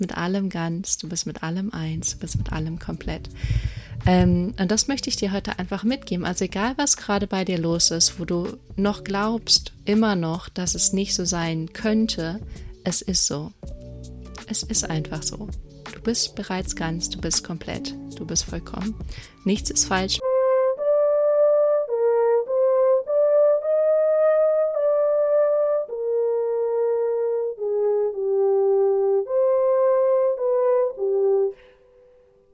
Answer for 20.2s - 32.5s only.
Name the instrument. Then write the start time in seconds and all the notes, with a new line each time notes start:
horn
20.20 C5
20.77 D5
21.88 A#4
22.46 C5
23.06 D5
23.62 D#5
24.74 D5
25.89 A#4
27.57 G#4
28.13 G4
29.26 C5
30.37 B4
30.97 G4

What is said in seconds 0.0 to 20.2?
mit allem ganz, du bist mit allem eins, du bist mit allem komplett. Ähm, und das möchte ich dir heute einfach mitgeben. Also egal, was gerade bei dir los ist, wo du noch glaubst, immer noch, dass es nicht so sein könnte, es ist so. Es ist einfach so. Du bist bereits ganz, du bist komplett, du bist vollkommen. Nichts ist falsch